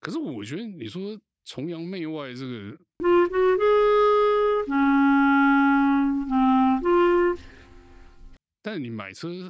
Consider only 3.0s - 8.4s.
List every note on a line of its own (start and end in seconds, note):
3.00 3.27 F4
3.30 3.57 F#4
3.57 4.65 G#4
4.67 6.27 C#4
6.27 6.81 C4
6.81 7.35 F4